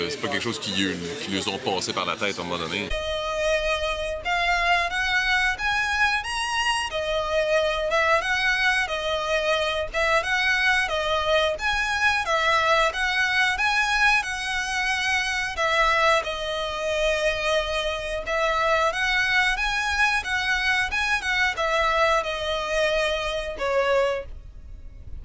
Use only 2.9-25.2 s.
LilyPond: \new Staff \with { instrumentName = "violin" } { \time 4/4 \tempo 4 = 90 dis''2 f''4 fis''4 | gis''4 ais''4 dis''4. e''8 | fis''4 dis''4. e''8 fis''4 | dis''4 gis''4 e''4 fis''4 |
gis''4 fis''2 e''4 | dis''2. e''4 | fis''4 gis''4 fis''4 gis''8 fis''8 | e''4 dis''2 cis''4 | }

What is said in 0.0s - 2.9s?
pas quelque chose qui, qui nous ont passé par la tête à un moment donné.